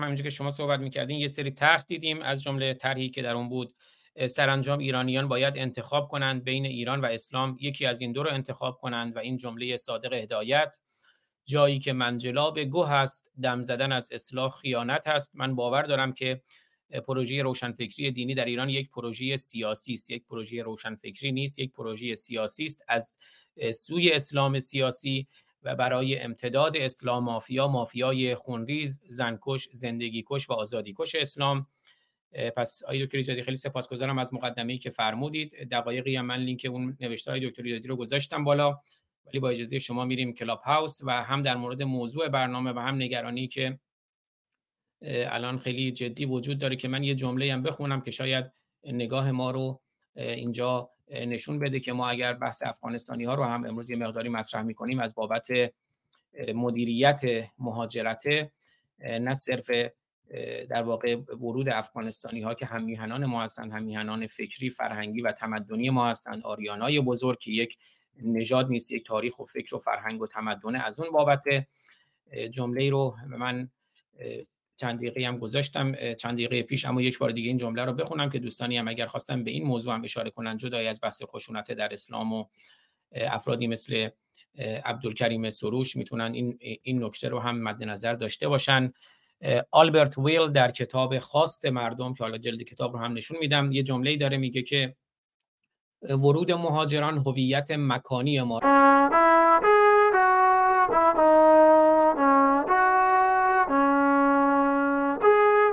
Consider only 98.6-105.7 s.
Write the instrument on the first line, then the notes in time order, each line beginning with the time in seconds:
trombone
98.62 C#4
99.11 E4
99.62 G#4
100.12 F#4
100.91 E4
101.15 D#4
102.15 C#4
102.68 F#4
103.68 C#4
105.22 G#4